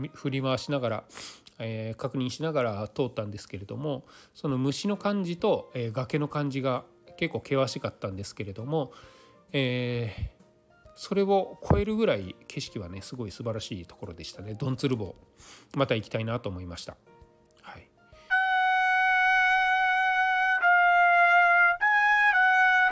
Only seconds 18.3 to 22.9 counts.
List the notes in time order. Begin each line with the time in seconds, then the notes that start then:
18.30 F#5
20.61 F5
21.80 G#5
22.33 F#5